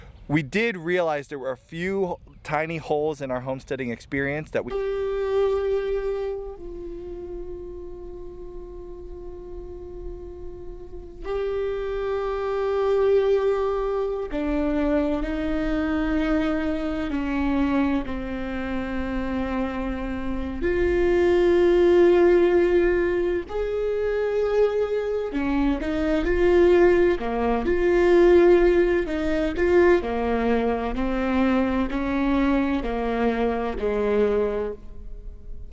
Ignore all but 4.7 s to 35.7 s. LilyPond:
\new Staff \with { instrumentName = "viola" } { \time 4/4 \tempo 4 = 64 g'2 f'2~ | f'2. g'4~ | g'2~ g'16 d'4 dis'8.~ | dis'4~ dis'16 cis'4 c'4.~ c'16~ |
c'4 f'2. | gis'2 cis'8 dis'8 f'4 | ais8 f'4. dis'8 f'8 ais4 | c'4 cis'4 ais4 gis4 | }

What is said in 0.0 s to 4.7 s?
we did realize there were a few tiny holes in our homesteading experience that we